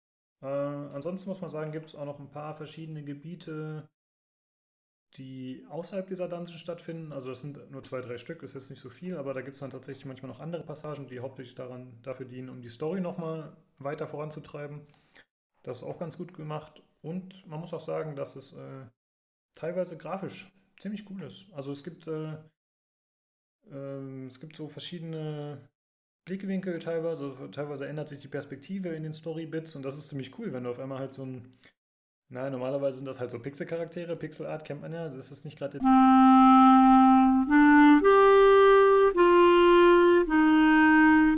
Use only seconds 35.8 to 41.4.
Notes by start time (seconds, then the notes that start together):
35.80 C4
37.47 D4
38.01 G4
39.14 F4
40.26 D#4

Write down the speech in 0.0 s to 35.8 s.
Äh, ansonsten muss man sagen, gibt es auch noch ein paar verschiedene Gebiete, die außerhalb dieser Dungeon stattfinden. Also das sind nur zwei, drei Stück, ist jetzt nicht so viel, aber da gibt es dann tatsächlich manchmal noch andere Passagen, die hauptsächlich daran, dafür dienen, um die Story nochmal weiter voranzutreiben. Das ist auch ganz gut gemacht. Und man muss auch sagen, dass es äh, teilweise grafisch ziemlich cool ist. Also es gibt, äh, ähm, es gibt so verschiedene Blickwinkel teilweise. Teilweise ändert sich die Perspektive in den Story-Bits und das ist ziemlich cool, wenn du auf einmal halt so ein na, normalerweise sind das halt so Pixel-Charaktere. Pixel-Art kennt man ja, das ist nicht gerade